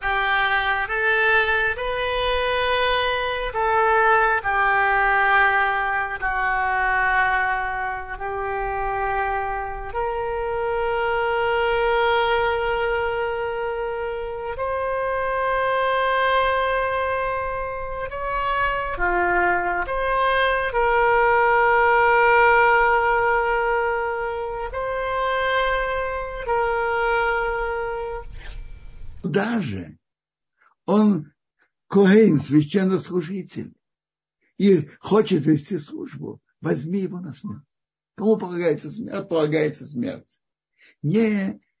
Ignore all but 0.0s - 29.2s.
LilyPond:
\new Staff \with { instrumentName = "oboe" } { \time 4/4 \tempo 4 = 68 g'4 a'4 b'2 | a'4 g'2 fis'4~ | fis'4~ fis'16 g'2 ais'8.~ | ais'1~ |
ais'8 c''2.~ c''8~ | c''8 cis''4 f'4 c''4 ais'8~ | ais'1 | c''2 ais'2 | }